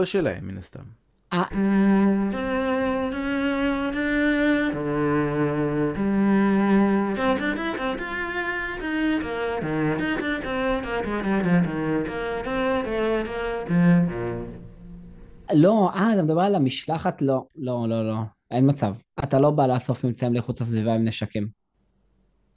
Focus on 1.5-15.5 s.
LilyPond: \new Staff \with { instrumentName = "cello" } { \time 4/4 \tempo 4 = 148 g2 c'2 | cis'2 d'2 | d2. g4~ | g2 c'8 d'8 e'8 c'8 |
f'2 dis'4 ais4 | dis4 dis'8 d'8 c'4 ais8 gis8 | g8 f8 dis4 ais4 c'4 | a4 ais4 f4 ais,4 | }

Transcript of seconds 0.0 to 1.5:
לא שלהם, מן הסתם. אה,